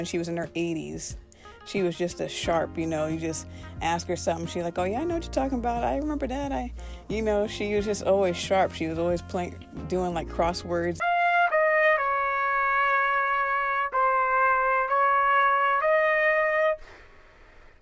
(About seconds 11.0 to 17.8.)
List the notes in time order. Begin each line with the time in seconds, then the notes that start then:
11.00 F5
11.50 D#5
11.97 C#5
13.93 C5
14.88 C#5
15.81 D#5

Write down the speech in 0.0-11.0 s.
she was in her 80s, she was just a sharp, you know, you just ask her something, she's like, Oh yeah, I know what you're talking about. I remember that. I you know, she was just always sharp. She was always playing doing like crosswords